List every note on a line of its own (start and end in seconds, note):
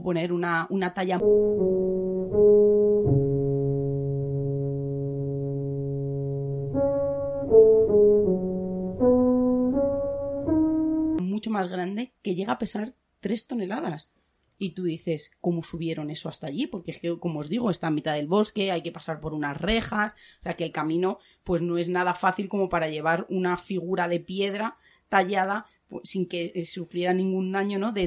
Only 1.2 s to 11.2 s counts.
1.20 1.57 G#3
1.57 2.31 F#3
2.31 3.06 G#3
3.06 6.73 C#3
6.73 7.47 C#4
7.50 7.87 A3
7.88 8.24 G#3
8.24 8.98 F#3
8.99 9.72 B3
9.72 10.46 C#4
10.47 11.19 D#4